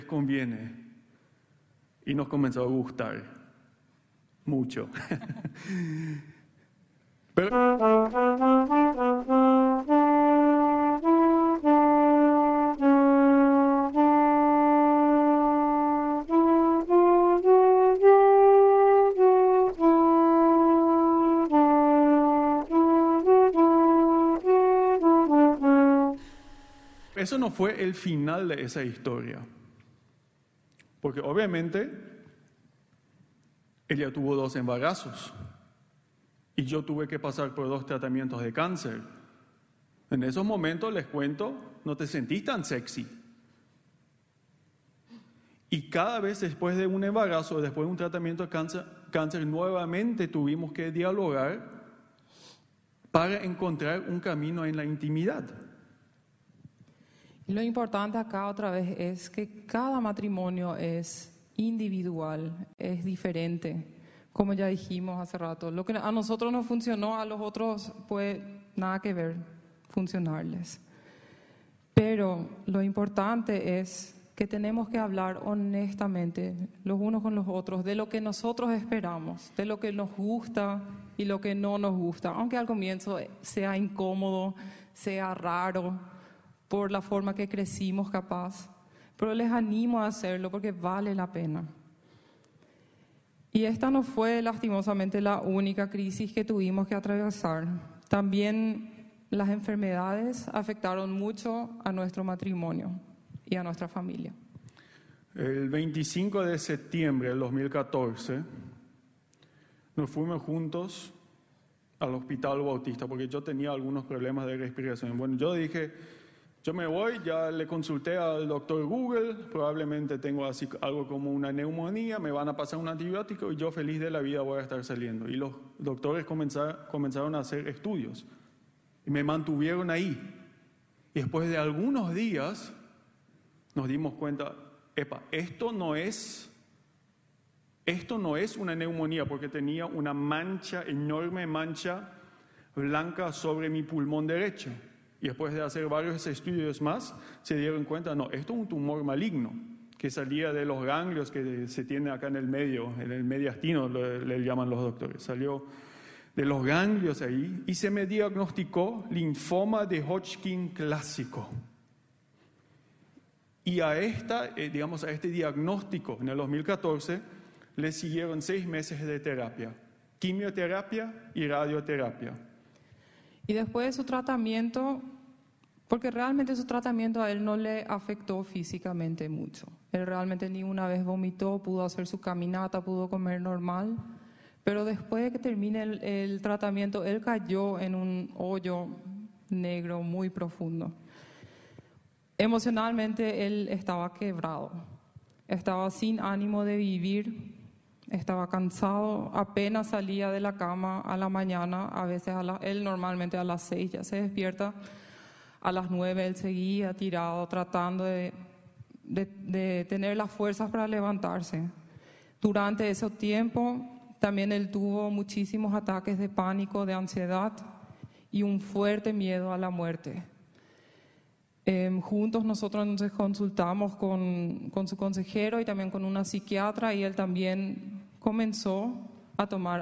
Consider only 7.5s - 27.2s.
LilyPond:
\new Staff \with { instrumentName = "saxophone" } { \time 4/4 \tempo 4 = 103 b8 a8 b8 c'8 d'8 b8 c'4 | d'2 e'4 d'4~ | d'4 cis'2 d'4~ | d'2. e'4 |
f'4 fis'4 g'2 | fis'4 e'2. | d'2 e'4 fis'8 e'8~ | e'4 fis'4 e'8 d'8 cis'4 | }